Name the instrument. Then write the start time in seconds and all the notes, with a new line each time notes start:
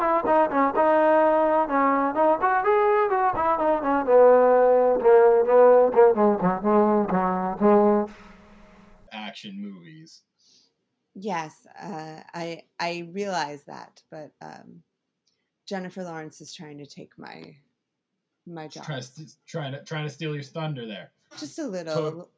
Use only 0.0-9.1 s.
trombone
0.00 E4
0.26 D#4
0.50 C#4
0.76 D#4
1.68 C#4
2.14 D#4
2.41 F#4
2.63 G#4
3.10 F#4
3.35 E4
3.58 D#4
3.82 C#4
4.05 B3
5.00 A#3
5.45 B3
5.93 A#3
6.14 G#3
6.41 F#3
6.62 G#3
7.10 F#3
7.60 G#3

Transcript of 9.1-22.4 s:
action movies. Yes, uh, I I realize that, but um, Jennifer Lawrence is trying to take my my job. Trying to, trying to trying to steal your thunder there. Just a little. So,